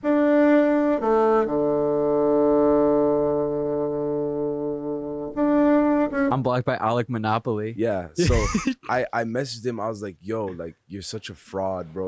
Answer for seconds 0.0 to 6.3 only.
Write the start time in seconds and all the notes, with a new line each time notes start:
0.03 D4
1.01 A3
1.46 D3
5.35 D4
6.11 C#4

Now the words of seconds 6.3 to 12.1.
I'm blocked by Alec Monopoly. Yeah. So I, I messaged him. I was like, yo, like, you're such a fraud, bro.